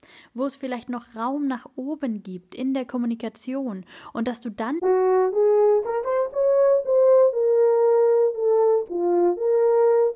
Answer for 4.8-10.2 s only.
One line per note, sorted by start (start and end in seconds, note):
4.81 5.32 F#4
5.32 5.83 G#4
5.85 6.04 A#4
6.04 6.29 C5
6.32 6.83 C#5
6.85 7.32 C5
7.32 8.34 A#4
8.34 8.85 A4
8.89 9.36 F4
9.36 10.13 A#4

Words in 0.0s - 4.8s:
wo es vielleicht noch Raum nach oben gibt in der Kommunikation und dass du dann